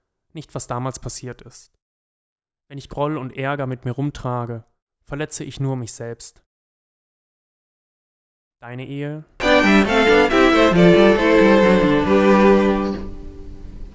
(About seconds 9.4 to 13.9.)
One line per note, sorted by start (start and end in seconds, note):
9.40 9.63 B3
9.40 9.86 D4
9.40 9.64 D5
9.40 9.84 G5
9.63 9.85 G3
9.63 9.85 E5
9.85 10.07 A3
9.85 10.07 C4
9.85 10.28 A4
9.85 10.29 F5
10.07 10.30 B3
10.07 10.29 D4
10.29 10.52 C4
10.29 10.72 E4
10.29 10.53 G4
10.29 10.73 E5
10.52 10.71 A3
10.52 10.75 C5
10.71 10.93 F3
10.71 11.16 F4
10.71 12.07 A4
10.71 11.17 D5
10.96 11.15 G3
11.15 11.37 A3
11.15 11.63 E4
11.15 12.04 C5
11.40 11.62 G3
11.62 11.82 F#3
11.62 12.95 D4
11.82 12.04 D3
12.04 12.93 G3
12.04 12.95 G4
12.04 12.92 B4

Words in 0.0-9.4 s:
nicht was damals passiert ist. Wenn ich Groll und Ärger mit mir rumtrage, verletze ich nur mich selbst. Deine Ehe